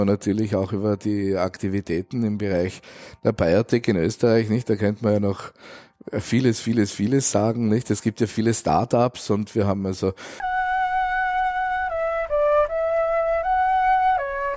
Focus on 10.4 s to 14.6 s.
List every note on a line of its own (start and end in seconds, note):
10.40 11.89 F#5
11.89 12.27 E5
12.28 12.66 D5
12.68 13.43 E5
13.43 14.17 F#5
14.17 14.55 C#5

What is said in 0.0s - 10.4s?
natürlich auch über die Aktivitäten im Bereich der Biotech in Österreich. Nicht, da könnte man ja noch vieles, vieles, vieles sagen. Nicht, es gibt ja viele Startups und wir haben also